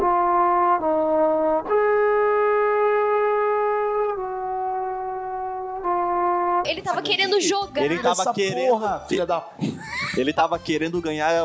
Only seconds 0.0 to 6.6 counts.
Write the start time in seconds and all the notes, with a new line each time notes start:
0.00 F4
0.80 D#4
1.69 G#4
4.16 F#4
5.83 F4